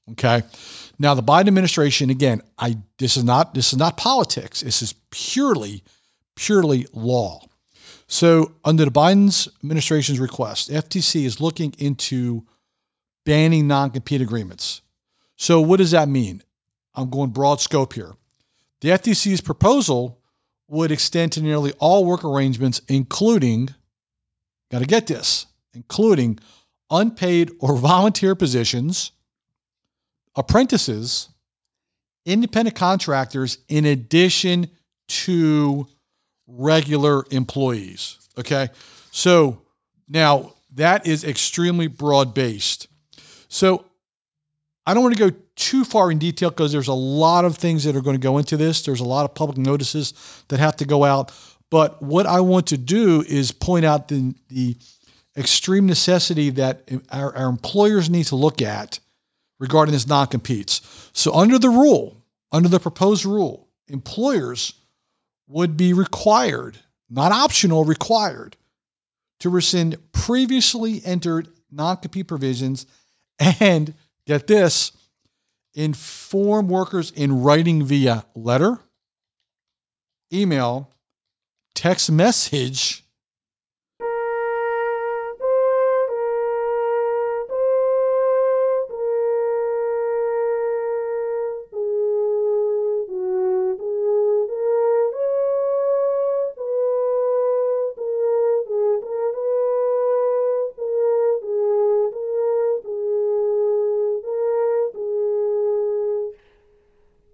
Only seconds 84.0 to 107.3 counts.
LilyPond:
\new Staff \with { instrumentName = "horn" } { \time 4/4 \tempo 4 = 86 ais'2 c''4 ais'4~ | ais'4 c''2 ais'4~ | ais'2. gis'4~ | gis'4 fis'4 gis'4 ais'4 |
cis''2 b'2 | ais'4 gis'8 ais'8 b'2 | ais'4 gis'4 ais'4 gis'4~ | gis'4 ais'4 gis'2 | }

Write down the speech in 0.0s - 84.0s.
Okay. Now the Biden administration, again, I this is not this is not politics. This is purely, purely law. So under the Biden's administration's request, FTC is looking into banning non-compete agreements. So, what does that mean? I'm going broad scope here. The FTC's proposal would extend to nearly all work arrangements, including, got to get this, including unpaid or volunteer positions, apprentices, independent contractors, in addition to regular employees. Okay. So now that is extremely broad based. So I don't want to go too far in detail because there's a lot of things that are going to go into this. There's a lot of public notices that have to go out. But what I want to do is point out the, the extreme necessity that eh, our, our employers need to look at regarding this non competes. So, under the rule, under the proposed rule, employers would be required, not optional, required, to rescind previously entered non compete provisions and get this, inform workers in writing via letter, email, text message